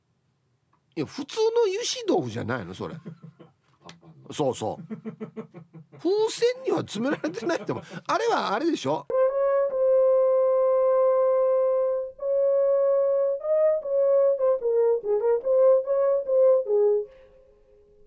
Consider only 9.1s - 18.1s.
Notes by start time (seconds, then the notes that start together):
9.10 C5
9.29 C#5
9.70 C5
12.18 C#5
13.40 D#5
13.82 C#5
14.37 C5
14.61 A#4
15.03 G#4
15.20 A#4
15.43 C5
15.84 C#5
16.26 C5
16.66 G#4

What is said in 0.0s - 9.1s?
いや普通の油脂豆腐じゃないのそれ。そうそう。風船には詰められてないってもあれはあれでしょ？